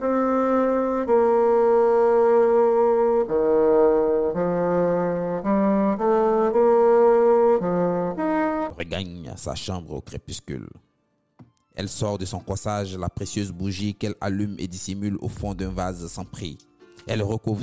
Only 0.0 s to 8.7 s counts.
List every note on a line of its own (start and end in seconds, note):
0.00 1.06 C4
1.06 3.24 A#3
3.27 4.33 D#3
4.33 5.42 F3
5.42 5.97 G3
5.98 6.52 A3
6.52 7.59 A#3
7.59 8.14 F3
8.16 8.70 D#4